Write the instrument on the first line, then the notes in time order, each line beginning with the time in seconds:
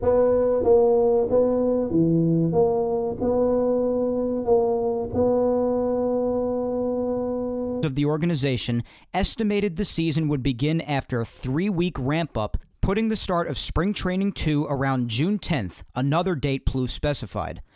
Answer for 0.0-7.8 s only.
tuba
0.02 B3
0.63 A#3
1.29 B3
1.90 E3
2.52 A#3
3.20 B3
4.45 A#3
5.14 B3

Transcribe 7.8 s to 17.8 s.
of the organization estimated the season would begin after a three week ramp up, putting the start of spring training 2 around June 10th, another date Plouffe specified.